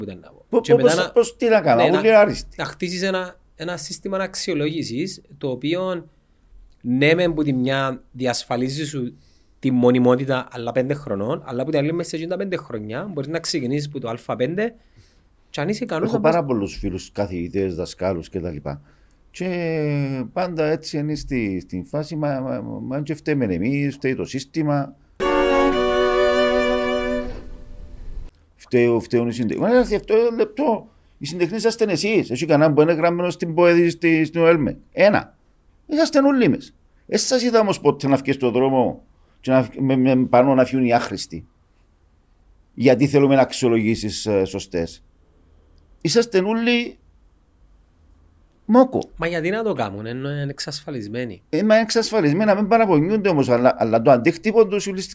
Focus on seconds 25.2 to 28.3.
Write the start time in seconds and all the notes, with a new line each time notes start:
25.20 A#3 D4 F#4 C#5
25.47 C#4
25.72 B3 D5